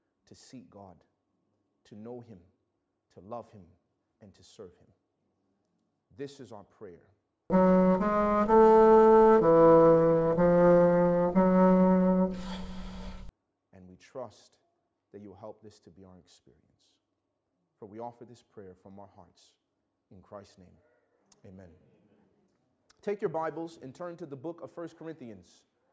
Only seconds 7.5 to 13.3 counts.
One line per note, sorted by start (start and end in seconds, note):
7.50 7.98 F#3
7.98 8.46 G#3
8.47 9.40 A3
9.40 10.35 E3
10.36 11.31 F3
11.34 12.29 F#3